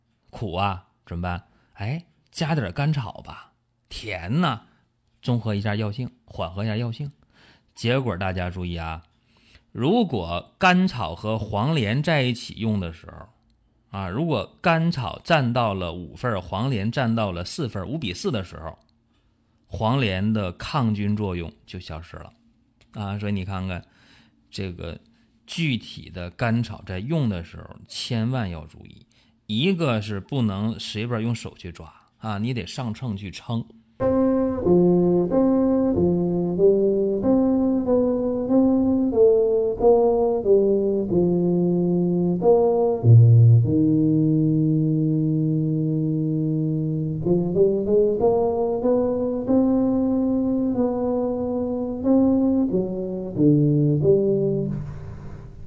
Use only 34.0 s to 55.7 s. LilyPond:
\new Staff \with { instrumentName = "tuba" } { \time 4/4 \tempo 4 = 93 c'4 f4 c'4 f4 | g4 c'4 b4 c'4 | a4 ais4 g4 f4~ | f4 ais4 ais,4 dis4~ |
dis1~ | dis8 f8 g8 gis8 ais4 b4 | c'2 b2 | c'4 fis4 d4 g4 | }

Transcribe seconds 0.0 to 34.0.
苦啊，怎么办？哎，加点甘草吧，甜呐，综合一下药性，缓和一下药性。结果大家注意啊，如果甘草和黄连在一起用的时候。啊，如果甘草占到了五份，黄连占到了四份，五比四的时候，黄连的抗菌作用就消失了。啊，所以你看看，这个具体的甘草在用的时候千万要注意，一个是不能随便用手去抓啊，你得上秤去称；